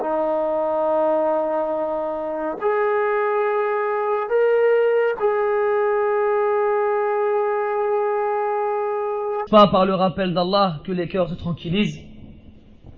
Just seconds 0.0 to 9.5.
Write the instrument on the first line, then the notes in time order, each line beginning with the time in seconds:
trombone
0.00 D#4
2.61 G#4
4.29 A#4
5.19 G#4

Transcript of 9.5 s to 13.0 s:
pas par le rappel d'Allah que les cœurs se tranquillisent